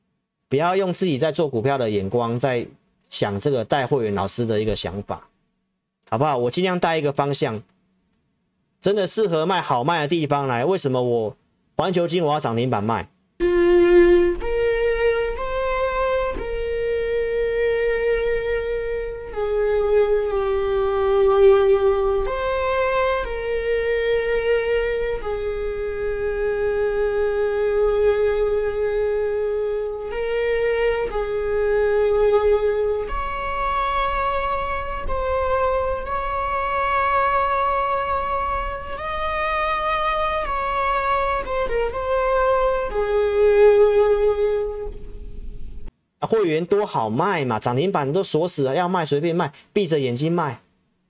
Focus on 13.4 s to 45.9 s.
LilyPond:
\new Staff \with { instrumentName = "viola" } { \time 4/4 \tempo 4 = 61 f'4 ais'4 c''4 ais'4~ | ais'2 gis'4 g'4~ | g'4 c''4 ais'2 | gis'1~ |
gis'4 ais'4 gis'2 | cis''2 c''4 cis''4~ | cis''2 dis''4. cis''8~ | cis''8 c''16 ais'16 c''4 gis'2 | }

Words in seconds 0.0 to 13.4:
不要用自己在做股票的眼光在想这个带会员老师的一个想法，好不好？我尽量带一个方向，真的适合卖好卖的地方来。为什么我环球金我要涨停板卖？